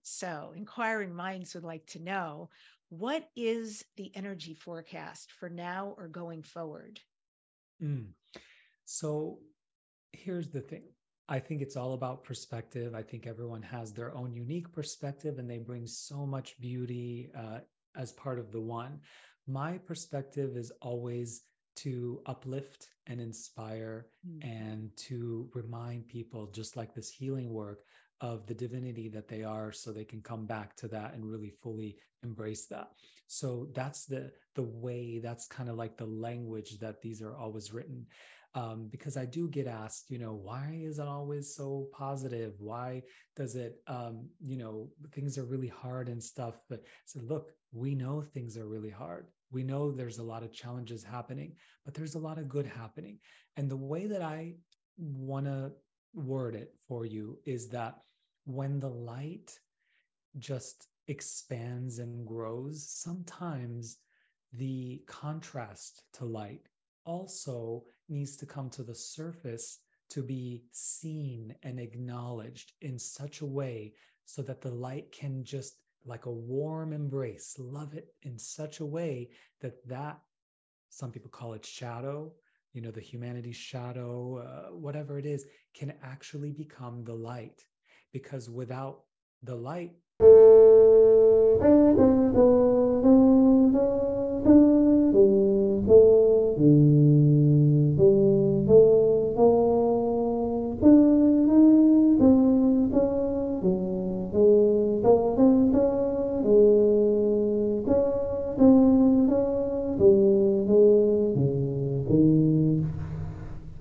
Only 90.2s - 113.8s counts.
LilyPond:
\new Staff \with { instrumentName = "tuba" } { \time 4/4 \tempo 4 = 85 a2 d'8 c'8 b4 | c'4 cis'4 d'4 g4 | a4 d2 g4 | a4 ais2 d'4 |
dis'4 c'4 cis'4 fis4 | gis4 ais8 c'8 cis'4 gis4~ | gis4 cis'4 c'4 cis'4 | g4 gis4 cis4 dis4 | }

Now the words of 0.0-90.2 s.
So, inquiring minds would like to know what is the energy forecast for now or going forward? Mm. So, here's the thing I think it's all about perspective. I think everyone has their own unique perspective and they bring so much beauty uh, as part of the one. My perspective is always to uplift and inspire mm. and to remind people, just like this healing work, of the divinity that they are so they can come back to that and really fully embrace that so that's the the way that's kind of like the language that these are always written um, because I do get asked, you know, why is it always so positive? Why does it, um, you know, things are really hard and stuff? But I said, look, we know things are really hard. We know there's a lot of challenges happening, but there's a lot of good happening. And the way that I want to word it for you is that when the light just expands and grows, sometimes the contrast to light also needs to come to the surface to be seen and acknowledged in such a way so that the light can just like a warm embrace love it in such a way that that some people call it shadow you know the humanity shadow uh, whatever it is can actually become the light because without the light